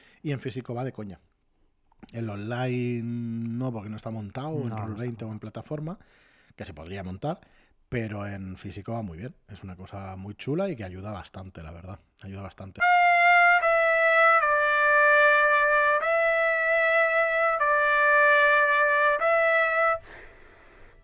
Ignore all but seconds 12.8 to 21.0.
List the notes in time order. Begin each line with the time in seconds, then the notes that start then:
12.80 F5
13.61 E5
14.40 D5
16.00 E5
17.59 D5
19.19 E5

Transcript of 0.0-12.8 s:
Y en físico va de coña. El online no, porque no está montado en No, no Roll está 20 o en plataforma, que se podría montar, pero en físico va muy bien. Es una cosa muy chula y que ayuda bastante, la verdad. Ayuda bastante.